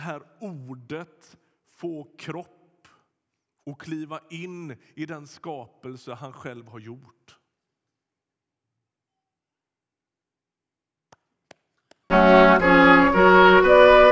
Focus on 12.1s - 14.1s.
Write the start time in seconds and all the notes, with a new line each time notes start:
12.10 F#3 A3 C#4 F#4
12.59 F3 C#4 G#4 C#5
13.12 F#3 F#4 A#4
13.62 B3 B4 D5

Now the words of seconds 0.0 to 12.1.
här ordet få kropp och kliva in i den skapelse han själv har gjort.